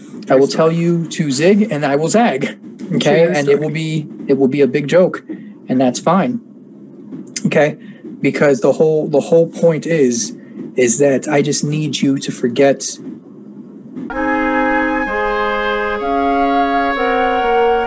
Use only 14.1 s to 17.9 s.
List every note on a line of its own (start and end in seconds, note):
14.10 15.05 C4
14.10 15.05 D#4
14.10 15.98 G#5
14.16 15.06 G#4
15.06 16.00 G#3
15.06 16.96 G#4
15.06 15.98 C5
15.98 16.94 C#4
15.98 17.86 C#5
15.98 16.94 F5
16.94 17.41 C4
16.94 17.86 A#4
16.94 17.86 F#5
17.41 17.86 A#3